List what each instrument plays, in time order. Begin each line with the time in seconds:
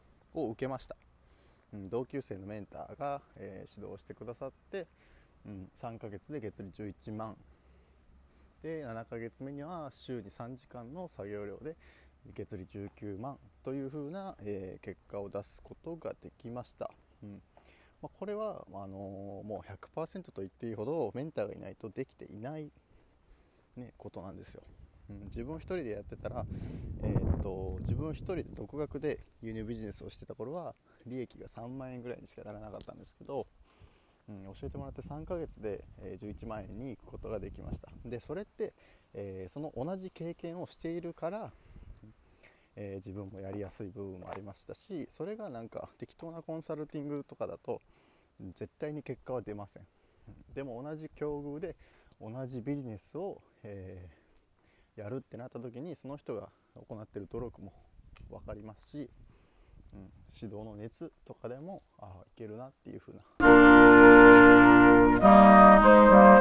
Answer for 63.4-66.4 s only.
63.40 bassoon A#2, clarinet D4, oboe F4, flute A#4
65.19 bassoon G3, clarinet A#3, oboe D#4, flute D#5
65.79 clarinet G#3, bassoon G#3, flute C5
66.09 bassoon G3, clarinet A#3